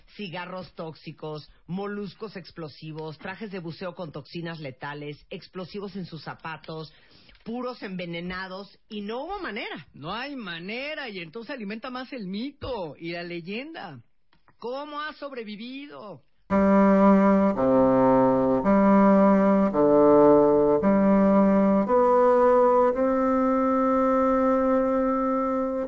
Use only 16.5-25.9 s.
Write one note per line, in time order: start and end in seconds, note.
16.50 17.55 G3
17.55 18.62 C3
18.63 19.70 G3
19.71 20.79 D3
20.81 21.86 G3
21.86 22.93 B3
22.93 25.87 C4